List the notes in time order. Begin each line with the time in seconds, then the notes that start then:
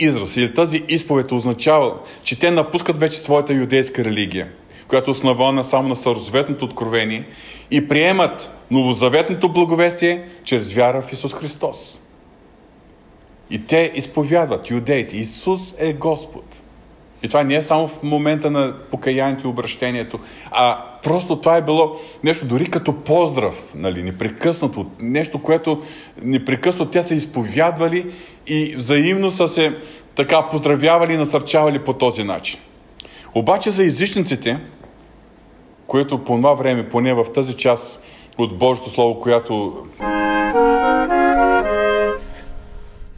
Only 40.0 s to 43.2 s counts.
40.00 G#3 D#4 C5 G#5
40.51 A#3 C#4 A#4 F#5
40.80 C4 D#4
41.06 C#4 F4 G#4 F5
41.36 F#4 A#4
41.58 G#3 G#4 C5 D#5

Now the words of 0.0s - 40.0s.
израз или тази изповед означава, че те напускат вече своята юдейска религия– която е основана само на Старозаветното откровение и приемат новозаветното благовестие чрез вяра в Исус Христос. И те изповядват, юдеите, Исус е Господ. И това не е само в момента на покаянието и обращението, а просто това е било нещо дори като поздрав, нали, непрекъснато, нещо, което непрекъснато те са изповядвали и взаимно са се така поздравявали и насърчавали по този начин. Обаче за езичниците, които по това време, поне в тази част от Божието Слово, която